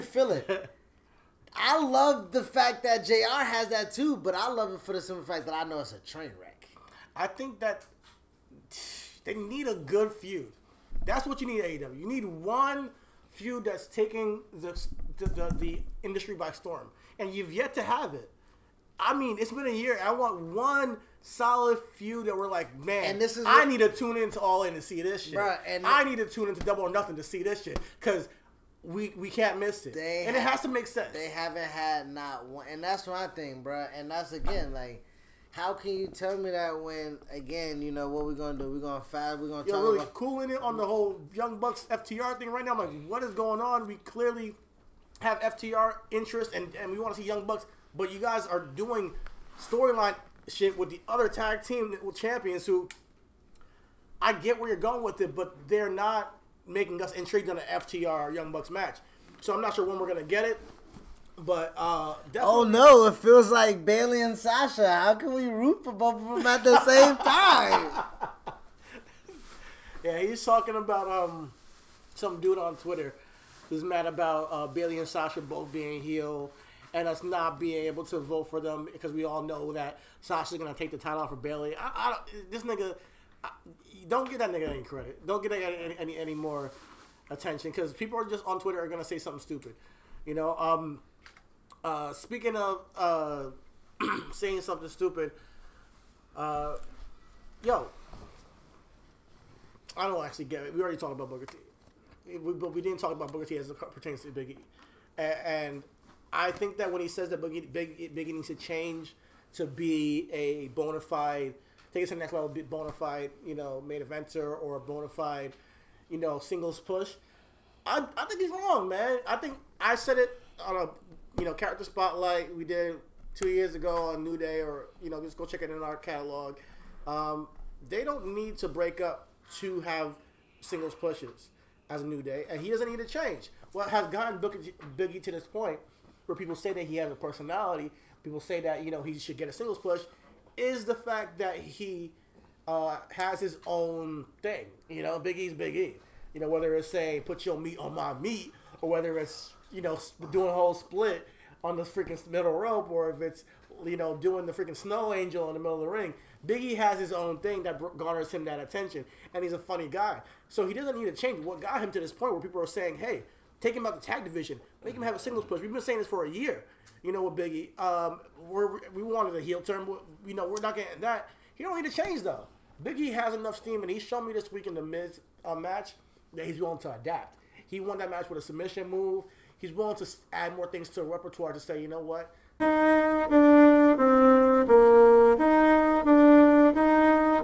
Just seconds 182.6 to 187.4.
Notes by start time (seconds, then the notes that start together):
182.60 D#4
183.29 D4
183.97 C4
184.67 A#3
185.37 D#4
186.04 D4
186.74 D#4